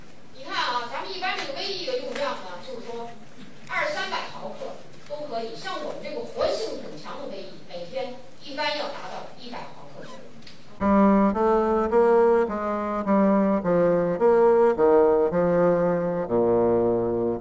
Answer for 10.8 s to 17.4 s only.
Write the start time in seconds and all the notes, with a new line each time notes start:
10.80 G3
11.33 A3
11.90 A#3
12.48 G#3
13.05 G3
13.63 F3
14.18 A#3
14.76 D#3
15.30 F3
16.27 A#2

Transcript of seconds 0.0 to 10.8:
你看啊，咱们一般这个 VE 的用量呢，就是说 二三百毫克。都可以，像我们这个活性很强的 VE，每天一般要达到一百毫克左右，